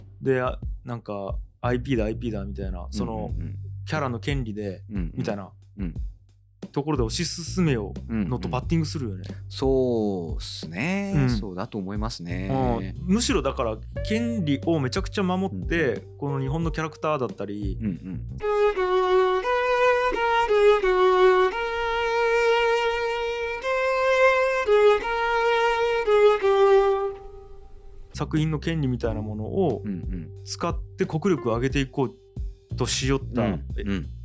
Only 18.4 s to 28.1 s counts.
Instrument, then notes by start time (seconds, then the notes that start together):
violin
18.40 G#4
18.76 F#4
19.42 B4
20.14 A#4
20.48 G#4
20.82 F#4
21.51 A#4
23.62 C5
24.65 G#4
25.02 A#4
26.05 G#4
26.41 G4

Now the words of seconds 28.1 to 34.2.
作品の権利みたいなものをうんうん。使って国力を上げていこうとしよった、うんえうん